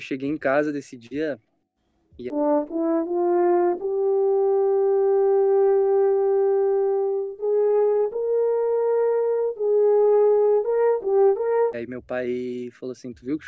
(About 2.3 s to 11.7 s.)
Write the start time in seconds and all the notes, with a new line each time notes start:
2.30 D4
2.69 E4
3.05 F4
3.80 G4
7.38 G#4
8.12 A#4
9.56 G#4
10.64 A#4
11.02 G4
11.36 A#4